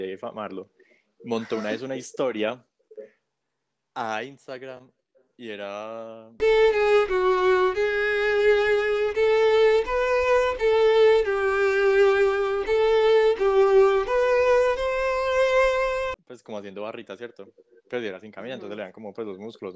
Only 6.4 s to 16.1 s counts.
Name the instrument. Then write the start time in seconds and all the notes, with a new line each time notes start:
violin
6.40 A4
6.73 G#4
7.08 F#4
7.74 G#4
9.14 A4
9.85 B4
10.59 A4
11.25 G4
12.66 A4
13.38 G4
14.06 B4
14.76 C5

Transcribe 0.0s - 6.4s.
difamarlo. Montó una vez una historia a Instagram y era